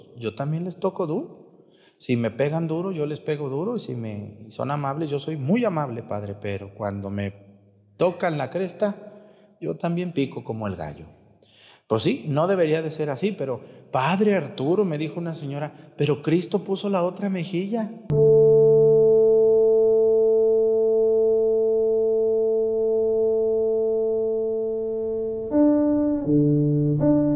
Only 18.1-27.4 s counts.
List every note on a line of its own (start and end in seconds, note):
18.10 25.50 A3
25.50 26.24 D4
26.24 26.99 D3
26.99 27.36 D4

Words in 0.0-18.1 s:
yo también les toco duro. Si me pegan duro, yo les pego duro y si me son amables, yo soy muy amable, Padre, pero cuando me tocan la cresta, yo también pico como el gallo. Pues sí, no debería de ser así, pero Padre Arturo, me dijo una señora, pero Cristo puso la otra mejilla.